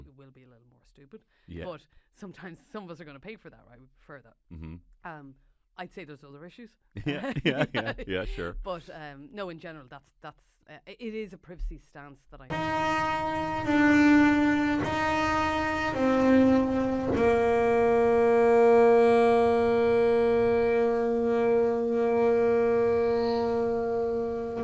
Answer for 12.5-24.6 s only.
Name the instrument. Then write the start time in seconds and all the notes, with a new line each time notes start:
double bass
12.50 D#4
13.64 D4
14.83 D#4
15.94 C4
17.15 A#3